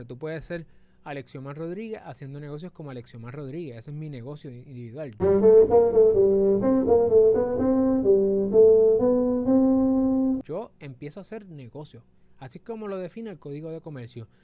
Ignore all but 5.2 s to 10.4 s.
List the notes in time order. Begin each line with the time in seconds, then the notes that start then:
5.20 G3
5.41 A3
5.70 A#3
5.92 A3
6.13 G3
6.61 C4
6.87 A#3
7.09 A3
7.34 B3
7.58 C4
8.03 G3
8.52 A3
8.99 B3
9.45 C4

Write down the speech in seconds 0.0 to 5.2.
Tú puedes ser Alexiomar Rodríguez haciendo negocios como Alexiomar Rodríguez. Ese es mi negocio individual.